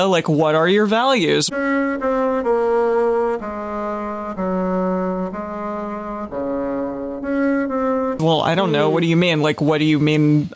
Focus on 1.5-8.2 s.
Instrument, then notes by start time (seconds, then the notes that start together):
bassoon
1.50 C#4
2.00 C4
2.43 A#3
3.40 G#3
4.36 F#3
5.31 G#3
6.30 C#3
7.21 C#4
7.68 C4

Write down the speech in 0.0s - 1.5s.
Like, what are your values?